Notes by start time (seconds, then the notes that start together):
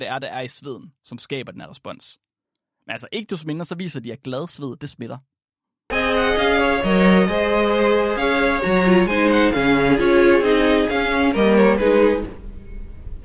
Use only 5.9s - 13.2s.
5.90 C4 G#4 D#5 G#5
6.16 F#5
6.36 C#4 F5
6.59 C#5
6.83 F#3 A#4 D#5
7.27 G#3 G#4 C5
8.15 C#4 C#5 F5
8.61 F#3 F#4 A#5
8.85 F4
9.05 G#3 D#4 C5 G#5
9.30 F#5
9.51 C#3 C#4 G#4 F5
9.98 C#4 F4 C#5
10.40 C4 D#4 D#5
10.89 C#4 F5
11.32 G3 A#3 A#4 D#5
11.55 C#5
11.77 G#3 D#4 G#4 B4